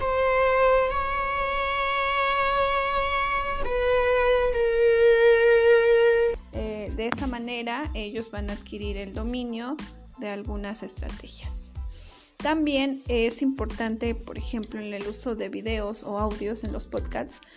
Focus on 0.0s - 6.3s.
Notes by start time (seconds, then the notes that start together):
0.00 C5
0.90 C#5
3.64 B4
4.53 A#4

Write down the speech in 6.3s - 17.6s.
eh, de esa manera ellos van a adquirir el dominio de algunas estrategias. También es importante, por ejemplo, en el uso de videos o audios en los podcasts,